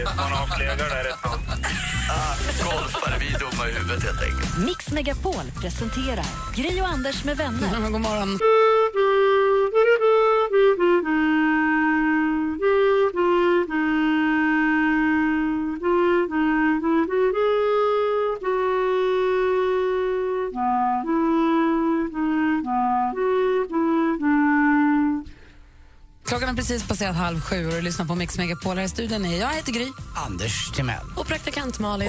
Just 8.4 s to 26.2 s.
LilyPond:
\new Staff \with { instrumentName = "clarinet" } { \time 4/4 \tempo 4 = 114 a'4 g'4. a'16 ais'16 a'4 | g'8 f'8 dis'2. | g'4 f'4 dis'2~ | dis'2 f'4 dis'4 |
e'8 fis'8 gis'2 fis'4~ | fis'2. b4 | e'2 dis'4 b4 | fis'4 e'4 d'2 | }